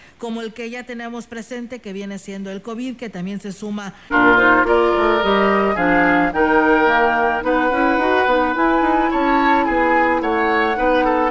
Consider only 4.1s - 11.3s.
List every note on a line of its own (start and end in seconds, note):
4.10 4.63 A#2
4.10 4.35 D4
4.10 4.67 F4
4.10 4.37 A#4
4.37 4.64 D#4
4.37 4.65 C5
4.63 4.91 A#3
4.63 5.19 F4
4.63 5.74 A#4
4.63 5.23 D5
4.97 5.23 A3
5.22 5.76 G3
5.22 5.76 G4
5.22 5.76 D#5
5.74 6.31 F3
5.74 6.32 D4
5.74 6.30 G#4
5.74 6.32 F5
6.32 7.42 D#3
6.32 6.85 D#4
6.32 7.44 A#4
6.32 7.43 G5
6.85 7.41 A#3
7.41 7.70 B3
7.41 7.68 D#4
7.41 9.10 B4
7.41 8.55 F#5
7.70 7.97 C#4
7.70 7.99 E4
7.97 8.25 D#4
7.97 8.27 F#4
8.26 8.54 B3
8.26 8.54 D#4
8.54 10.75 E4
8.54 8.81 E4
8.54 9.11 G#5
8.81 9.08 D#4
9.10 9.67 C#4
9.10 9.65 C#5
9.10 9.65 A5
9.65 10.21 B3
9.65 10.21 G#4
9.65 10.20 G#5
10.21 10.76 A3
10.21 10.77 C#5
10.21 11.31 F#5
10.75 11.31 B3
10.75 11.30 D#4
10.75 11.04 B4
11.04 11.31 A4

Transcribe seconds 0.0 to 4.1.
como el que ya tenemos presente, que viene siendo el COVID, que también se suma